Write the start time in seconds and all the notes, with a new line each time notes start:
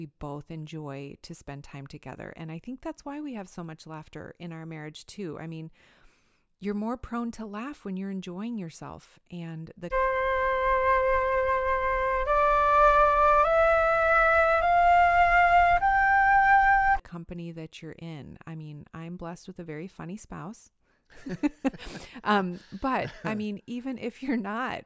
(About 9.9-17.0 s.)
9.91 C5
12.26 D5
13.43 E5
14.61 F5
15.80 G5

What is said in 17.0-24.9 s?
company that you're in. I mean, I'm blessed with a very funny spouse. um, but I mean, even if you're not,